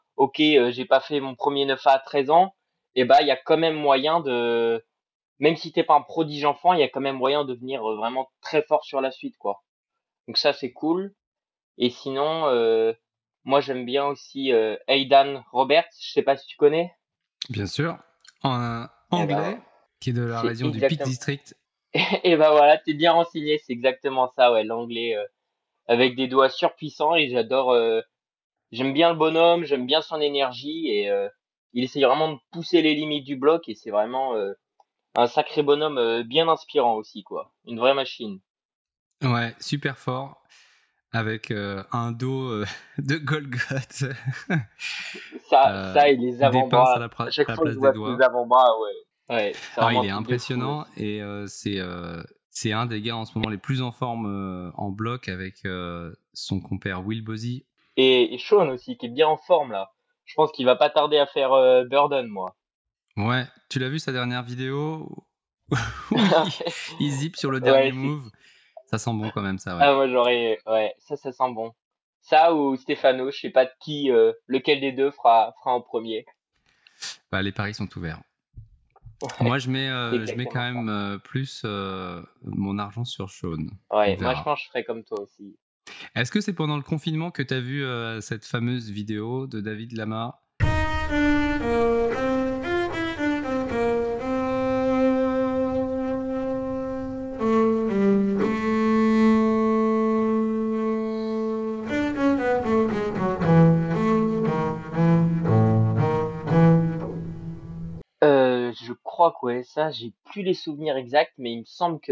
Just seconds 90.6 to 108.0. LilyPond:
\new Staff \with { instrumentName = "double bass" } { \time 4/4 \tempo 4 = 117 dis'4 d'4 ais4 c'4 | f'8 e'8 d'8 c'8 ais4 c'4~ | c'1~ | c'4~ c'16 a4 g4 a8.~ |
a1~ | a2 d'8 cis'8 b8 a8 | gis8 fis8 e4 a4 dis4 | e4 a,4 dis4 e4 | }